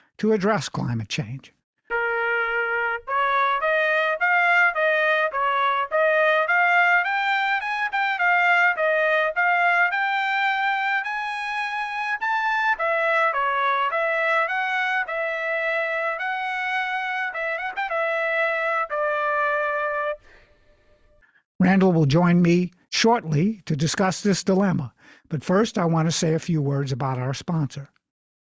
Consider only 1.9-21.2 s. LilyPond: \new Staff \with { instrumentName = "trumpet" } { \time 4/4 \tempo 4 = 105 ais'2 cis''4 dis''4 | f''4 dis''4 cis''4 dis''4 | f''4 g''4 gis''8 g''8 f''4 | dis''4 f''4 g''2 |
gis''2 a''4 e''4 | cis''4 e''4 fis''4 e''4~ | e''4 fis''2 e''8 fis''16 g''16 | e''4.~ e''16 d''2~ d''16 | }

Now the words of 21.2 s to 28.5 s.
Randall will join me shortly to discuss this dilemma, but first I want to say a few words about our sponsor.